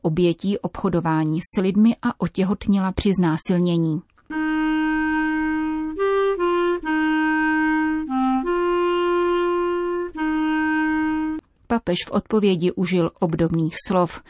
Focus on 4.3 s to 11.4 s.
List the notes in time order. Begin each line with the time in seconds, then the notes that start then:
4.30 D#4
5.96 G4
6.36 F4
6.82 D#4
8.06 C4
8.43 F4
10.14 D#4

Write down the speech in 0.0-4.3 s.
obětí obchodování s lidmi a otěhotnila při znásilnění.